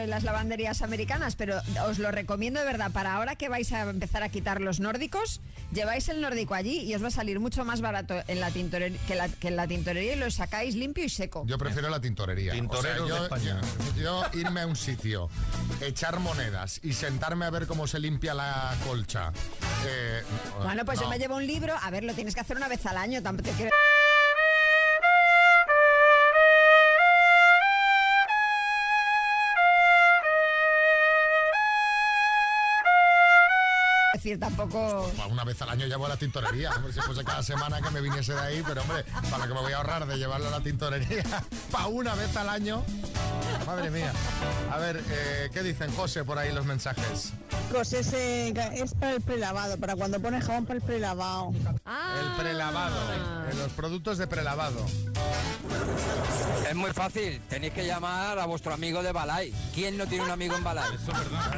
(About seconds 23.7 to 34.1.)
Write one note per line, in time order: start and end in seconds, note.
23.70 24.35 D5
24.35 25.00 D#5
25.02 25.67 F5
25.67 26.32 D5
26.32 26.98 D#5
26.98 27.60 F5
27.60 28.26 G5
28.27 29.55 G#5
29.55 30.21 F5
30.22 31.52 D#5
31.52 32.83 G#5
32.84 33.48 F5
33.48 34.13 F#5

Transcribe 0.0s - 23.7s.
las lavanderías americanas, pero os lo recomiendo de verdad. Para ahora que vais a empezar a quitar los nórdicos, lleváis el nórdico allí y os va a salir mucho más barato en la tintorería, que, la, que en la tintorería y lo sacáis limpio y seco. Yo prefiero la tintorería. O sea, de yo, España. yo irme a un sitio, echar monedas y sentarme a ver cómo se limpia la colcha. eh, Bueno, pues yo me llevo un libro. A ver, lo tienes que hacer una vez al año. Tampoco te quiero